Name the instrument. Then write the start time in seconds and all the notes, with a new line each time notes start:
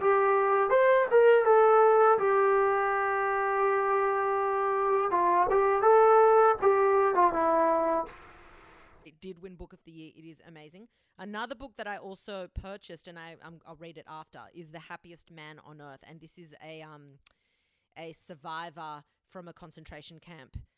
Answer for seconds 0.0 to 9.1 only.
trombone
0.00 G4
0.70 C5
1.10 A#4
1.44 A4
2.18 G4
5.11 F4
5.50 G4
5.81 A4
6.61 G4
7.14 F4
7.32 E4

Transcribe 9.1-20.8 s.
It did win Book of the Year. It is amazing. Another book that I also purchased, and I, i will read it after, is The Happiest Man on Earth. And this is a, um, a survivor from a concentration camp